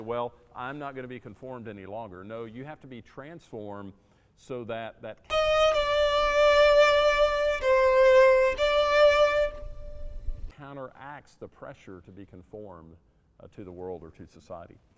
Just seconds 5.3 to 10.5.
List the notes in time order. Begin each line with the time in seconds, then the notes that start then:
5.30 D#5
5.73 D5
7.61 C5
8.57 D5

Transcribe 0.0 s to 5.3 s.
well, I'm not going to be conformed any longer. No, you have to be transformed so that that